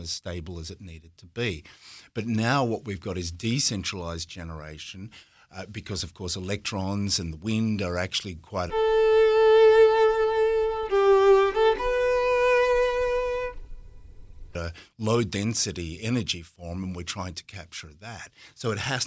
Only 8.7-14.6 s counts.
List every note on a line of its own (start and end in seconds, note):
8.70 10.89 A4
10.89 11.54 G4
11.54 11.76 A4
11.78 13.53 B4